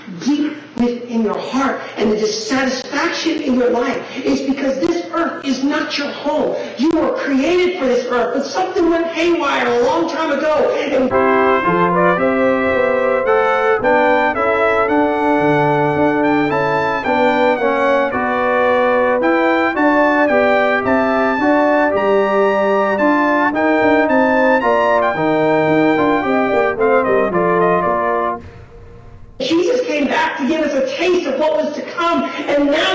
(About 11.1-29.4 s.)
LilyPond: <<
  \new Staff \with { instrumentName = "trumpet" } { \time 4/4 \tempo 4 = 111 c''4. d''8 e''2 | fis''4 g''4 e''4 fis''4~ | fis''4. g''8 a''4 g''4 | fis''4 d''2 g''4 |
a''4 g''4 a''2 | ais''2 a''4 g''4 | a''4 ais''8. g''2~ g''16~ | g''4 f''8 dis''8 d''8 dis''8 d''4 | }
  \new Staff \with { instrumentName = "horn" } { \time 4/4 g'4 a'8 b'8 c''2~ | c''4 b'4 a'2~ | a'2. b'4 | cis''4 b'2. |
d''2 e''4 d''4~ | d''2. ais'4 | c''4 d''4 ais'2 | dis''8 d''8 c''8 ais'8 a'4 ais'4 | }
  \new Staff \with { instrumentName = "trombone" } { \time 4/4 e'4 f'4 g'2 | a'4 d'4 e'4 d'4~ | d'2 e'4 d'4 | cis'4 fis'2 e'4 |
fis'4 g'2 fis'4 | g'2 f'4 dis'4~ | dis'4 f'4 dis'4. f'8 | g'4 c'4 f'2 | }
  \new Staff \with { instrumentName = "tuba" } { \time 4/4 c'4 f4 c'4 b4 | a4 b4 cis'4 d'4 | d4 d'4 cis'4 b4 | ais4 b2 e'4 |
d'4 b4 c'4 d'4 | g2 d'4 dis'8 d'8 | c'4 ais4 dis4 dis'8 d'8 | c'8 ais8 a8 g8 f4 ais4 | }
>>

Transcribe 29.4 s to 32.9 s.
Jesus came back to give us a taste of what was to come and now